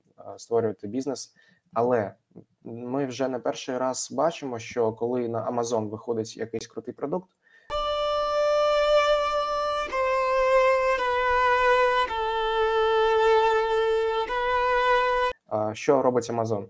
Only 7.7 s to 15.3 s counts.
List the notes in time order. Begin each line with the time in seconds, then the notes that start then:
7.70 D5
9.91 C5
10.98 B4
12.08 A4
14.28 B4